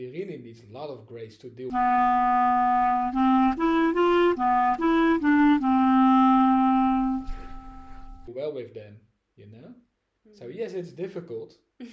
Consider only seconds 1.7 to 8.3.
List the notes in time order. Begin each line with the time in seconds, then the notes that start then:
1.70 B3
3.12 C4
3.56 E4
3.93 F4
4.35 B3
4.78 E4
5.20 D4
5.59 C4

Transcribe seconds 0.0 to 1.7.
we really need a lot of grace to deal